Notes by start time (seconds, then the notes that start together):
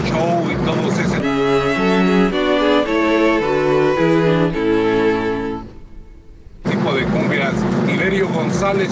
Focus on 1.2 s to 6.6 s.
1.20 C#3 C#4 G#4 E5
1.76 F#3 A4
2.06 G#4
2.30 B3 D4 F#4 D5
2.59 G#4
2.84 A3 E4 A4 C#5
3.39 D3 F#4 B4
3.96 E3 E4 G#4
4.24 D4
4.52 A2 C#4 E4 A4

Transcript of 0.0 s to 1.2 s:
Show y todos ese